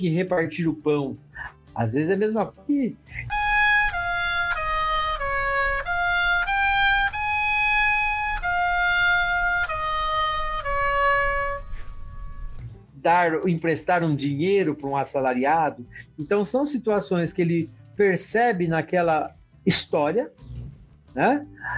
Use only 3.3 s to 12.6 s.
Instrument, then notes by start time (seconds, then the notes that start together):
oboe
3.30 G#5
3.92 F5
4.54 D#5
5.18 C#5
5.85 F5
6.46 G5
7.12 G#5
8.42 F5
9.68 D#5
10.63 C#5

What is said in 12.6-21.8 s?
dar, emprestar um dinheiro para um assalariado. Então são situações que ele percebe naquela história, né?